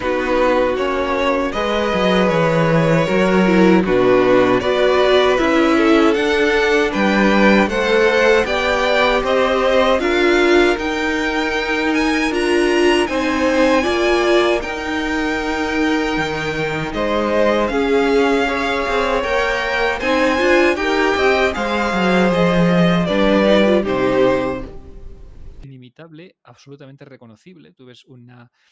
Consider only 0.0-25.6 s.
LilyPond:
<<
  \new Staff \with { instrumentName = "violin" } { \time 4/4 \tempo 4 = 78 b'4 cis''4 dis''4 cis''4~ | cis''4 b'4 d''4 e''4 | fis''4 g''4 fis''4 g''4 | dis''4 f''4 g''4. gis''8 |
ais''4 gis''2 g''4~ | g''2 dis''4 f''4~ | f''4 g''4 gis''4 g''4 | f''4 dis''4 d''4 c''4 | }
  \new Staff \with { instrumentName = "violin" } { \time 4/4 fis'2 b'2 | ais'4 fis'4 b'4. a'8~ | a'4 b'4 c''4 d''4 | c''4 ais'2.~ |
ais'4 c''4 d''4 ais'4~ | ais'2 c''4 gis'4 | cis''2 c''4 ais'8 dis''8 | c''2 b'4 g'4 | }
  \new Staff \with { instrumentName = "viola" } { \time 4/4 dis'4 cis'4 gis'2 | fis'8 e'8 d'4 fis'4 e'4 | d'2 a'4 g'4~ | g'4 f'4 dis'2 |
f'4 dis'4 f'4 dis'4~ | dis'2. cis'4 | gis'4 ais'4 dis'8 f'8 g'4 | gis'2 d'8 dis'16 f'16 dis'4 | }
  \new Staff \with { instrumentName = "cello" } { \time 4/4 b4 ais4 gis8 fis8 e4 | fis4 b,4 b4 cis'4 | d'4 g4 a4 b4 | c'4 d'4 dis'2 |
d'4 c'4 ais4 dis'4~ | dis'4 dis4 gis4 cis'4~ | cis'8 c'8 ais4 c'8 d'8 dis'8 c'8 | gis8 fis8 f4 g4 c4 | }
>>